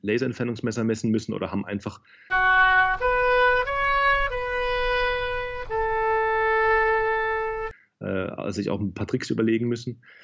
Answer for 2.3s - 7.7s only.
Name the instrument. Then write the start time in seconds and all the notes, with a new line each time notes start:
oboe
2.30 F#4
3.00 B4
3.65 C#5
4.30 B4
5.69 A4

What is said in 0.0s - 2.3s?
Laserentfernungsmesser messen müssen oder haben einfach